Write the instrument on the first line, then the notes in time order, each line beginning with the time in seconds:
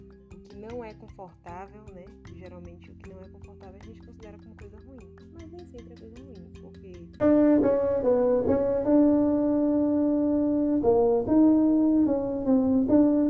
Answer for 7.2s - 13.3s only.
tuba
7.20 D4
7.62 C#4
8.03 B3
8.47 C#4
8.84 D4
10.83 A#3
11.27 D#4
12.06 C#4
12.45 C4
12.88 D4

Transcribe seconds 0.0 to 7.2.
O que não é confortável, né? Geralmente o que não é confortável a gente considera como coisa ruim. Mas nem sempre é coisa ruim, porque